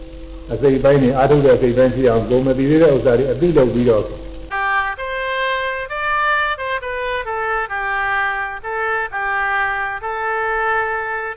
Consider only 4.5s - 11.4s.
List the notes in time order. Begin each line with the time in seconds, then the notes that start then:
4.50 G4
4.97 C5
5.89 D5
6.57 C5
6.81 B4
7.25 A4
7.68 G4
8.63 A4
9.11 G4
10.01 A4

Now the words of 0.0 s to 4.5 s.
အစိတ်ပိုင်းနဲ့အာထုတ်တဲ့အစိတ်ပိုင်းရှိအောင်ကိုမသိသေးတဲ့ဥစ္စာတွေအသိလုပ်ပြီးတော့